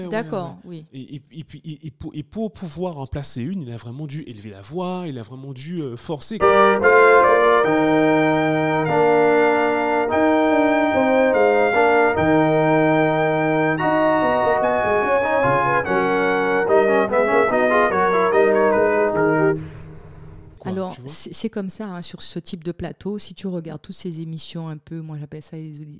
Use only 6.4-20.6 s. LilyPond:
<<
  \new Staff \with { instrumentName = "trumpet" } { \time 4/4 \tempo 4 = 146 d''4 f''4 d''4 g''4~ | g''2 f''2~ | f''4 g''2. | f''2 g''2~ |
g''2 ais''2 | gis''2. fis''4~ | fis''4 dis''4 e''4 dis''4 | cis''4 dis''8 cis''8 b'4 ais'4 | }
  \new Staff \with { instrumentName = "horn" } { \time 4/4 ais'4 c''4. ais'4.~ | ais'1~ | ais'2. c''4~ | c''4 ais'2.~ |
ais'2 dis''2~ | dis''4 cis''4. b'8 ais'4~ | ais'2 gis'4 fis'8 gis'8 | ais'2~ ais'8 gis'4 g'8 | }
  \new Staff \with { instrumentName = "trombone" } { \time 4/4 g'4 f'2 dis'4~ | dis'2 d'2~ | d'4 dis'2.~ | dis'4 d'4 dis'2~ |
dis'2 fis'2~ | fis'4. dis'8 f'4 cis'4~ | cis'4 dis'8 cis'8 b8 cis'8 dis'8 f'8 | fis'8 e'8 dis'2. | }
  \new Staff \with { instrumentName = "tuba" } { \time 4/4 g4 a4 ais4 dis4~ | dis2 ais2~ | ais4 dis'4 d'4 c'4 | gis4 ais4 dis2~ |
dis2 dis'4 b8 ais8 | b8 gis8 cis'4 cis4 fis4~ | fis4 g4 gis8 ais8 b4 | fis4 g4 gis4 dis4 | }
>>